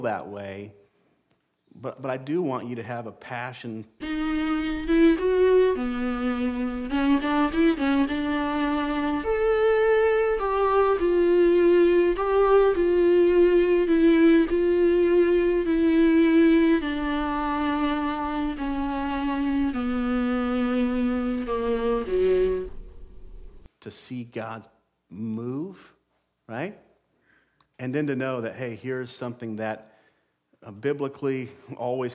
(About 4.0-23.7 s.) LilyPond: \new Staff \with { instrumentName = "viola" } { \time 4/4 \tempo 4 = 103 dis'4. e'8 fis'4 b4~ | b4 cis'8 d'8 e'8 cis'8 d'4~ | d'4 a'2 g'4 | f'2 g'4 f'4~ |
f'4 e'4 f'2 | e'2 d'2~ | d'4 cis'2 b4~ | b2 ais4 fis4 | }